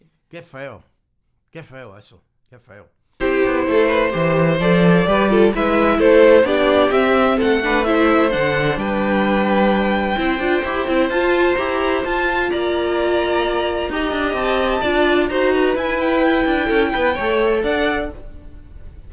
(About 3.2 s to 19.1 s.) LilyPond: <<
  \new Staff \with { instrumentName = "violin" } { \time 4/4 \tempo 4 = 129 c''2. d''4~ | d''4 e''4 c''4 d''4 | e''4 fis''4 e''4 fis''4 | g''1~ |
g''4 a''4 ais''4 a''4 | ais''1 | a''2 ais''4 gis''8 g''8~ | g''2. fis''4 | }
  \new Staff \with { instrumentName = "violin" } { \time 4/4 g'4 a'8 b'8 c''2 | b'8 a'8 b'4 a'4 g'4~ | g'4 a'8 b'8 c''2 | b'2. c''4~ |
c''1 | d''2. dis''4~ | dis''4 d''4 c''8 b'4.~ | b'4 a'8 b'8 cis''4 d''4 | }
  \new Staff \with { instrumentName = "viola" } { \time 4/4 e'2 g'4 a'4 | g'8 f'8 e'2 d'4 | c'4. d'8 e'4 d'4~ | d'2. e'8 f'8 |
g'8 e'8 f'4 g'4 f'4~ | f'2. g'4~ | g'4 f'4 fis'4 e'4~ | e'2 a'2 | }
  \new Staff \with { instrumentName = "cello" } { \time 4/4 c'8 b8 a4 e4 f4 | g4 gis4 a4 b4 | c'4 a2 d4 | g2. c'8 d'8 |
e'8 c'8 f'4 e'4 f'4 | ais2. dis'8 d'8 | c'4 d'4 dis'4 e'4~ | e'8 d'8 cis'8 b8 a4 d'4 | }
>>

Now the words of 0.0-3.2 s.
Qué feo, qué feo eso. Qué feo.